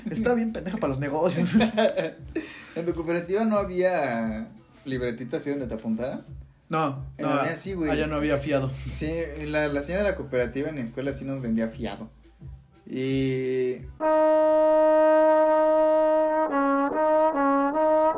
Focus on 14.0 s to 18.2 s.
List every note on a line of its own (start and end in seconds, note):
14.00 16.50 D#4
16.50 16.91 C#4
16.91 17.33 D#4
17.33 17.73 C#4
17.73 18.14 D#4